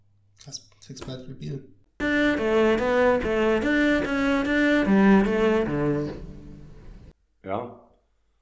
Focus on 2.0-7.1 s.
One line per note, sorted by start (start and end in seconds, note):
2.00 2.38 D4
2.38 2.78 A3
2.78 3.19 B3
3.23 3.62 A3
3.62 4.03 D4
4.05 4.45 C#4
4.45 4.85 D4
4.85 5.25 G3
5.25 5.66 A3
5.66 6.07 D3